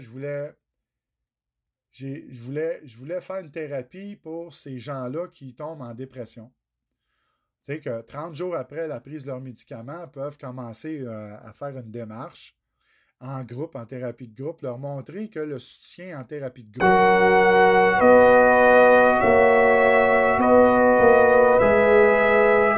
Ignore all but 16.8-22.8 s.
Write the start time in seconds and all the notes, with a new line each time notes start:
16.80 F#3 F#4 A#4 F#5
17.97 B3 B4 D#5
19.19 A#3 C#5 E5
20.38 B3 B4 D#5
20.99 A#3
21.59 G#3 G#4 E5